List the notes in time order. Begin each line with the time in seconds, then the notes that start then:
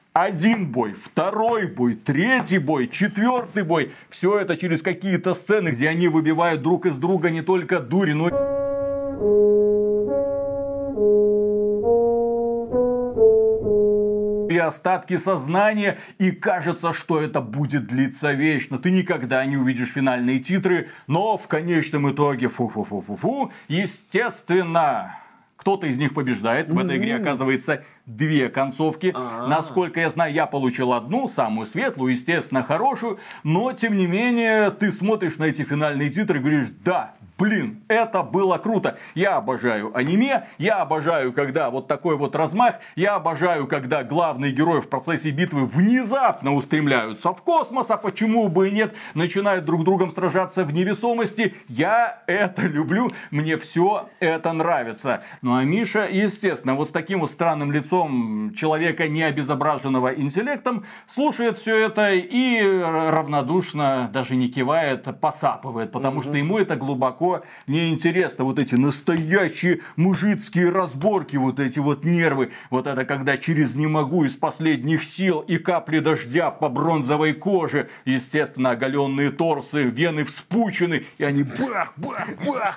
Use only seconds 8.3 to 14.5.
8.30 C#4
9.19 G#3
10.06 C#4
10.94 G#3
11.82 A#3
12.71 B3
13.16 A3
13.63 G#3